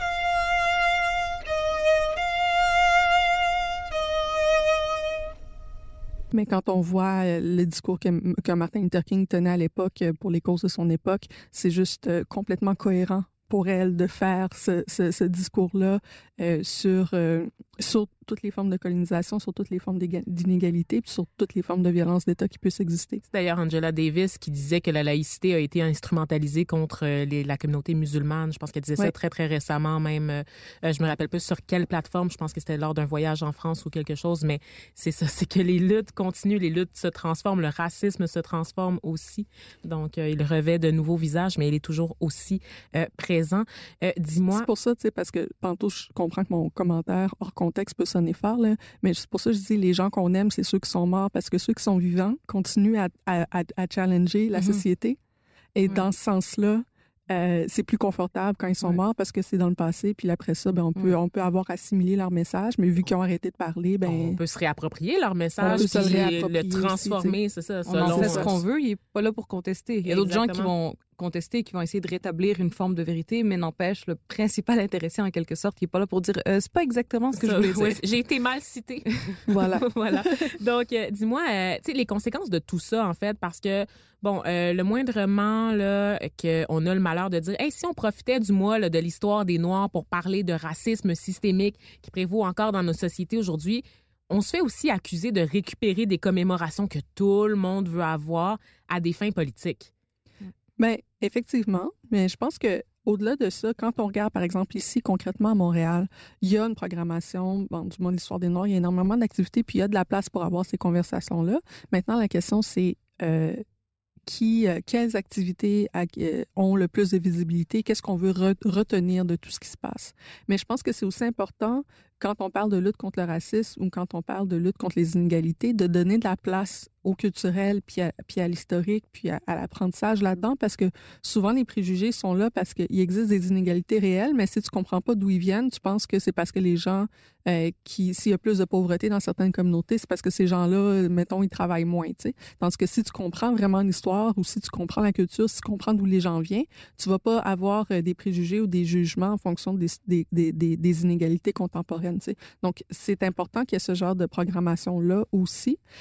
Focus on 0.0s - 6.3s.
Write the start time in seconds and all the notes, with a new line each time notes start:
0.00 F5
1.46 D#5
2.16 F5
3.90 D#5